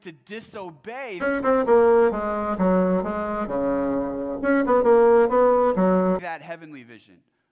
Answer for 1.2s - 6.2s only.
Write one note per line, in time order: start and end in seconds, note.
1.20 1.42 C#4
1.42 1.65 C4
1.66 2.11 A#3
2.11 2.56 G#3
2.58 3.03 F#3
3.03 3.47 G#3
3.47 4.38 C#3
4.42 4.64 C#4
4.65 4.83 B3
4.83 5.28 A#3
5.28 5.74 B3
5.75 6.19 F#3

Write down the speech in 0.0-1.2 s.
to disobey